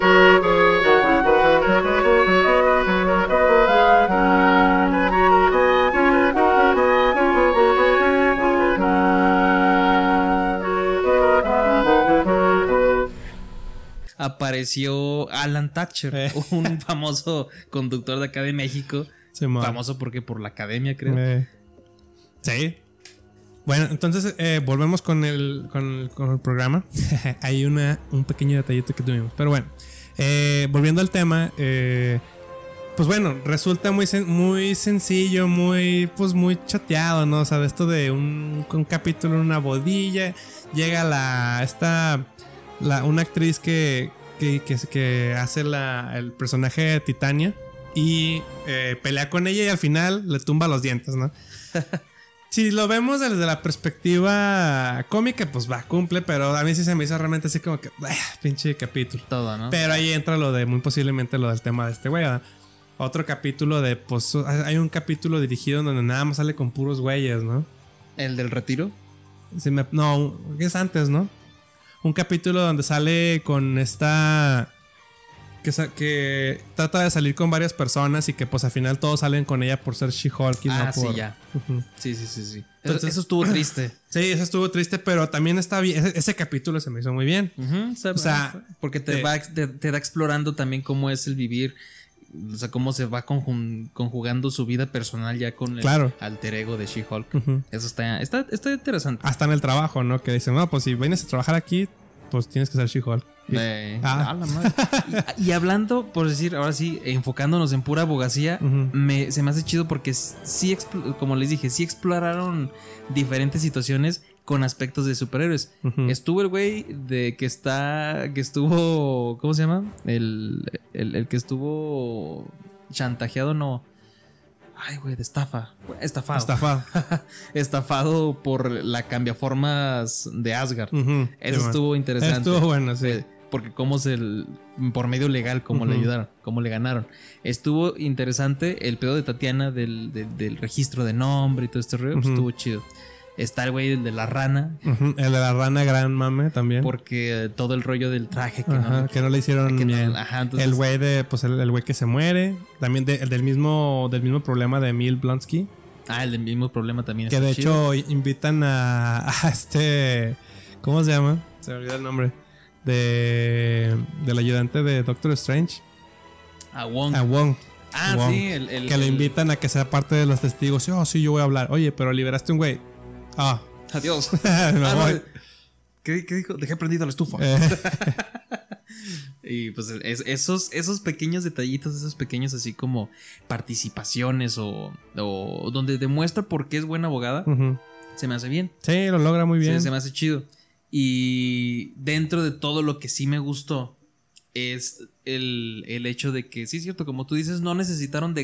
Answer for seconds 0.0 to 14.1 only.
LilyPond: <<
  \new Staff \with { instrumentName = "flute" } { \time 4/4 \tempo 4 = 147 cis''2 fis''2 | cis''2 dis''4 cis''4 | dis''4 f''4 fis''2 | gis''8 ais''4 gis''2 fis''8~ |
fis''8 gis''2 ais''8 gis''4~ | gis''4. fis''2~ fis''8~ | fis''2 cis''4 dis''4 | e''4 fis''4 cis''4 b'4 | }
  \new Staff \with { instrumentName = "oboe" } { \time 4/4 ais'4 cis''2 b'4 | ais'8 b'8 cis''4. b'4 ais'8 | b'2 ais'2 | b'8 cis''8 ais'8 dis''4 cis''8 b'8 ais'8~ |
ais'8 dis''4 cis''2~ cis''8~ | cis''4 b'8 ais'2~ ais'8~ | ais'2. b'8 ais'8 | b'2 ais'4 b'4 | }
  \new Staff \with { instrumentName = "clarinet" } { \time 4/4 fis'4 gis'4 fis'8 e'8 fis'4~ | fis'1~ | fis'4 gis'4 cis'2~ | cis'8 fis'2 f'4 fis'8~ |
fis'4. f'4 fis'4.~ | fis'8 f'4 cis'2~ cis'8~ | cis'2 fis'2 | b8 cis'8 dis'8 e'8 fis'2 | }
  \new Staff \with { instrumentName = "bassoon" } { \time 4/4 fis4 f4 dis8 cis8 dis8 e8 | fis8 gis8 ais8 fis8 b4 fis4 | b8 ais8 gis4 fis2~ | fis4. b4 cis'4 dis'8 |
cis'8 b4 cis'8 b8 ais8 b8 cis'8~ | cis'8 cis4 fis2~ fis8~ | fis2. b4 | gis4 dis8 e8 fis4 b,4 | }
>>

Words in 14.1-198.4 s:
apareció Alan Thatcher, Eh. un famoso conductor de acá de México. Famoso porque por la academia, creo. Eh, sí. Bueno, entonces eh, volvemos con el, con el, programa. Hay una, un pequeño detallito que tuvimos. Pero bueno, eh, volviendo al tema, eh, pues bueno, resulta muy, muy sencillo, muy, pues muy chateado, ¿no? O sea, de esto de un, un capítulo en una bodilla, llega la, esta, la, una actriz que, que, que, hace la, el personaje de Titania y pelea con ella y al final le tumba los dientes, ¿no? Si lo vemos desde la perspectiva cómica, pues va, cumple, pero a mí sí se me hizo realmente así como que, "Ah, pinche capítulo. Todo, ¿no? Pero ahí entra lo de, muy posiblemente lo del tema de este güey. Otro capítulo de, pues, hay un capítulo dirigido donde nada más sale con puros güeyes, ¿no? El del retiro. Sí me- no, es antes, ¿no? Un capítulo donde sale con esta... Que, que trata de salir con varias personas y que pues al final todos salen con ella por ser She-Hulk y Ah, no sí, por... ya. Sí, sí, sí, sí. Entonces- eso, eso estuvo triste. Sí, eso estuvo triste, pero también está bien. Ese, ese capítulo se me hizo muy bien. O sea, porque te, eh, va, te, te da explorando también cómo es el vivir. O sea, cómo se va conjun- conjugando su vida personal ya con el Claro. alter ego de She-Hulk. Eso está, está, está interesante. Hasta en el trabajo, ¿no? Que dicen, no, pues si vienes a trabajar aquí, pues tienes que ser She-Hulk. Y- Eh, Ah. y, y hablando, por decir, ahora sí, enfocándonos en pura abogacía, me, se me hace chido porque sí, como les dije, sí exploraron diferentes situaciones con aspectos de superhéroes. Estuvo el güey de que está. que estuvo. ¿Cómo se llama? El, el, el que estuvo chantajeado, no. Ay, güey, de estafa. Estafado. Estafado. Estafado por la cambiaformas de Asgard. Eso Sí, estuvo interesante. Estuvo bueno, sí. Eh, Porque cómo se. por medio legal, cómo le ayudaron, cómo le ganaron. Estuvo interesante el pedo de Tatiana del, del- del registro de nombre y todo este rollo. pues, estuvo chido. Está el güey de la rana. El de la rana gran mame también. Porque eh, todo el rollo del traje que Ajá, no. que no le hicieron que no- bien. ajá, entonces- el güey de, pues el el güey que se muere. También de- el del mismo, del mismo problema de Emil Blonsky. Ah, el del mismo problema también. Que de chido. hecho invitan a, a este. ¿Cómo se llama? Se me olvidó el nombre. De. Del ayudante de Doctor Strange. A Wong. A Wong. ah, Wong. sí, el. el- que lo el- invitan a que sea parte de los testigos. Oh, sí, yo voy a hablar. Oye, pero liberaste un güey. Ah, Adiós. me Ah, no, voy. ¿Qué, qué dijo? Dejé prendido la estufa. Eh, Y pues es- esos, esos pequeños detallitos, esos pequeños así como participaciones o, o donde demuestra por qué es buena abogada, se me hace bien. Sí, lo logra muy bien. Se, se me hace chido. Y dentro de todo lo que sí me gustó es el, el hecho de que, sí es cierto, como tú dices, no necesitaron de